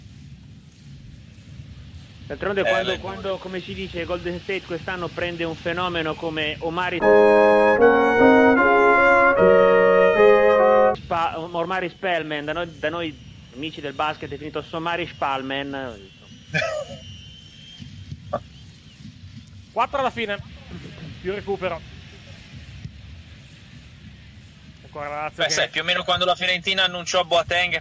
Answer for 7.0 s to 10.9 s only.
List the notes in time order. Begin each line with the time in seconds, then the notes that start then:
7.00 G#3 D#4 C5 G#5
7.77 A#3 C#4 A#4 F#5
8.19 C4 D#4
8.56 C#4 F4 G#4 F5
8.95 C#5
9.36 F#3 A#4 D#5
10.15 G#3 G#4 C5
10.58 F#4